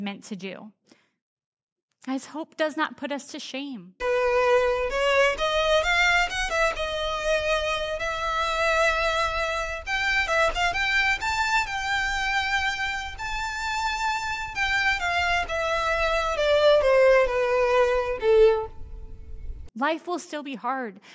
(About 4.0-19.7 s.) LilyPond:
\new Staff \with { instrumentName = "violin" } { \time 4/4 \tempo 4 = 131 b'2 cis''4 dis''4 | f''4 fis''8 e''8 dis''2~ | dis''8. e''2.~ e''16~ | e''8. g''4 e''8 f''8 g''4 a''16~ |
a''8. g''2.~ g''16 | a''2. g''4 | f''4 e''2 d''4 | c''4 b'2 a'4 | }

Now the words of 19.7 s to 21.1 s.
Life will still be hard.